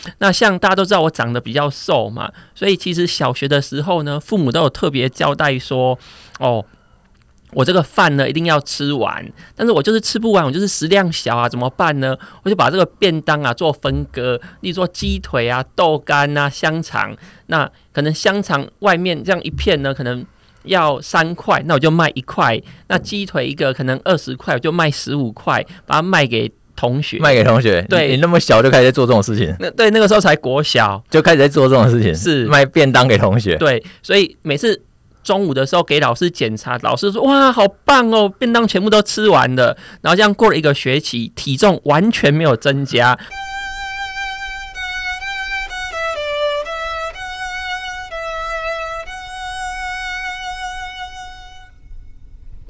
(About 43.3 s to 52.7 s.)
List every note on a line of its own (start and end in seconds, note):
43.30 44.74 G5
44.74 45.20 F#5
45.20 45.68 G5
45.69 45.92 F#5
45.92 46.15 E5
46.15 46.63 D5
46.65 47.13 E5
47.14 48.10 F#5
48.10 49.05 E5
49.05 51.69 F#5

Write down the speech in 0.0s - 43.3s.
那像大家都知道我长得比较瘦嘛，所以其实小学的时候呢，父母都有特别交代说，哦。我这个饭呢一定要吃完，但是我就是吃不完，我就是食量小啊，怎么办呢？我就把这个便当啊做分割，例如说鸡腿啊、豆干啊、香肠，那可能香肠外面这样一片呢，可能要三块，那我就卖一块；那鸡腿一个可能二十块，我就卖十五块，把它卖给同学。卖给同学？对，你，你那么小就开始在做这种事情？那对，那个时候才国小就开始在做这种事情，是卖便当给同学。对，所以每次。中午的时候给老师检查，老师说：“哇，好棒哦，便当全部都吃完了。”然后这样过了一个学期，体重完全没有增加。